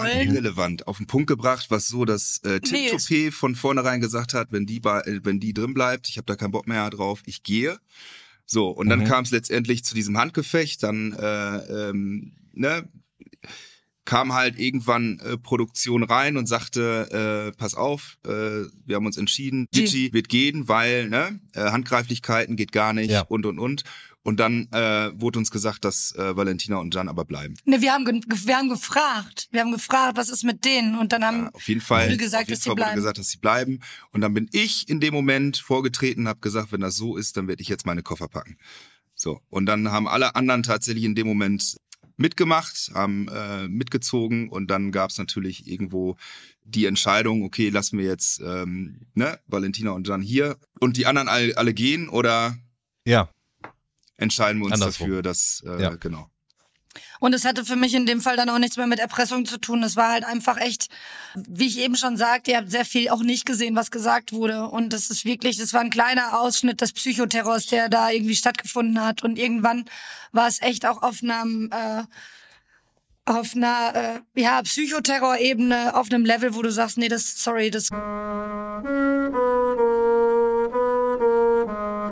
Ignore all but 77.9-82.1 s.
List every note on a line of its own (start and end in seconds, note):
77.91 78.82 G#3
78.82 79.29 C#4
79.32 79.75 B3
79.75 80.69 A#3
80.71 81.18 B3
81.18 81.65 A#3
81.65 82.11 G#3